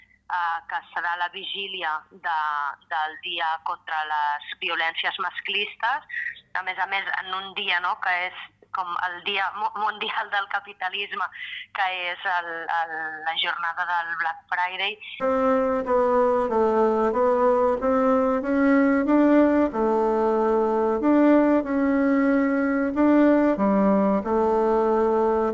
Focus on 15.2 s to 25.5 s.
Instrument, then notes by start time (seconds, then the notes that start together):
bassoon
15.20 C4
15.85 B3
16.49 A3
17.12 B3
17.80 C4
18.42 C#4
19.05 D4
19.72 A3
21.00 D4
21.63 C#4
22.94 D4
23.57 G3
24.24 A3